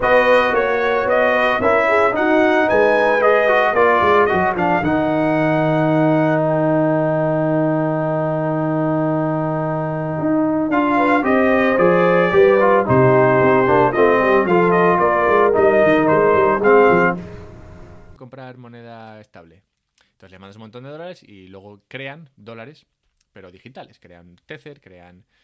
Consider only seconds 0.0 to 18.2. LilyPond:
<<
  \new Staff \with { instrumentName = "trumpet" } { \time 4/4 \tempo 4 = 112 dis''4 cis''4 dis''4 e''4 | fis''4 gis''4 dis''4 d''4 | dis''8 f''8 fis''2. | g''1~ |
g''1 | f''4 dis''4 d''2 | c''2 dis''4 f''8 dis''8 | d''4 dis''4 c''4 f''4 | }
  \new Staff \with { instrumentName = "horn" } { \time 4/4 b'4 cis''4. b'8 ais'8 gis'8 | fis'4 b'2 ais'4~ | ais'1~ | ais'1~ |
ais'1~ | ais'8 b'8 c''2 b'4 | g'2 f'8 g'8 a'4 | ais'2. gis'4 | }
  \new Staff \with { instrumentName = "trombone" } { \time 4/4 fis'2. e'4 | dis'2 gis'8 fis'8 f'4 | fis'8 d'8 dis'2.~ | dis'1~ |
dis'1 | f'4 g'4 gis'4 g'8 f'8 | dis'4. d'8 c'4 f'4~ | f'4 dis'2 c'4 | }
  \new Staff \with { instrumentName = "tuba" } { \time 4/4 b4 ais4 b4 cis'4 | dis'4 gis2 ais8 gis8 | fis8 f8 dis2.~ | dis1~ |
dis2. dis'4 | d'4 c'4 f4 g4 | c4 c'8 ais8 a8 g8 f4 | ais8 gis8 g8 dis8 gis8 g8 gis8 f8 | }
>>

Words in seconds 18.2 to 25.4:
comprar moneda estable. Entonces le mandas un montón de dólares y luego crean dólares pero digitales. Crean Tether, crean